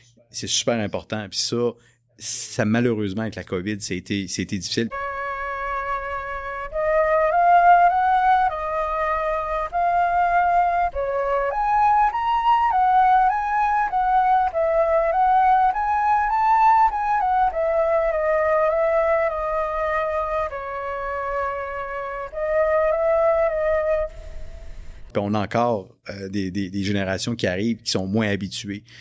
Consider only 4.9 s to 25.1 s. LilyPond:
\new Staff \with { instrumentName = "flute" } { \time 4/4 \tempo 4 = 100 cis''2. dis''4 | f''4 fis''4 dis''2 | f''2 cis''4 gis''4 | ais''4 fis''4 gis''4 fis''4 |
e''4 fis''4 gis''4 a''4 | gis''8 fis''8 e''4 dis''4 e''4 | dis''2 cis''2~ | cis''4 dis''4 e''4 dis''4 | }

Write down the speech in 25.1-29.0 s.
Puis on a encore euh, des, des, des, générations qui arrivent qui sont moins habituées.